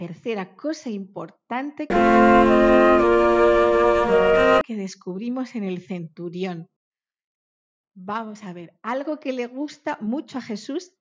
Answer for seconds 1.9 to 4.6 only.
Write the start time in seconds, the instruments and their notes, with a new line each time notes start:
1.90 double bass A3, cello C4, clarinet F4, flute F5
2.46 flute D#5
2.98 double bass A#3, cello A#3, flute D5
4.07 double bass F#3, clarinet A#4, flute D#5
4.35 cello C4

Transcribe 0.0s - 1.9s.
tercera cosa importante